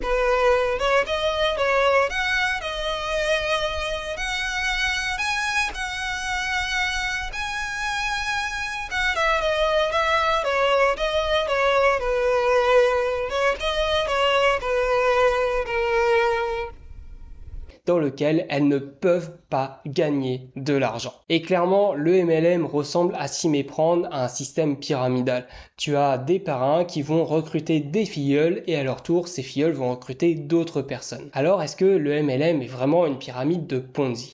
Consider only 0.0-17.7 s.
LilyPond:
\new Staff \with { instrumentName = "violin" } { \time 4/4 \tempo 4 = 115 b'4. cis''8 dis''4 cis''4 | fis''4 dis''2. | fis''2 gis''4 fis''4~ | fis''2 gis''2~ |
gis''4 fis''8 e''8 dis''4 e''4 | cis''4 dis''4 cis''4 b'4~ | b'4. cis''8 dis''4 cis''4 | b'2 ais'2 | }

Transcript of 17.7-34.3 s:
dans lequel elles ne peuvent pas gagner de l'argent. Et clairement, le MLM ressemble à s'y méprendre à un système pyramidal. Tu as des parrains qui vont recruter des filleuls et à leur tour, ces filleuls vont recruter d'autres personnes. Alors, est-ce que le MLM est vraiment une pyramide de Ponzi?